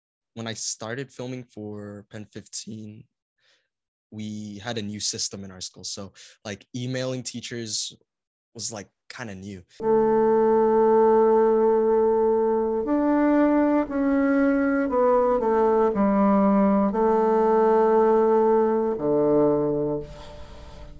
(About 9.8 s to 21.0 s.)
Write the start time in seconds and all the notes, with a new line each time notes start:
9.80 A3
12.84 D4
13.88 C#4
14.89 B3
15.39 A3
15.94 G3
16.91 A3
18.98 D3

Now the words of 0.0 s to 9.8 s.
when i started filming for pen 15 we had a new system in our school. So like emailing teachers was like kind of new.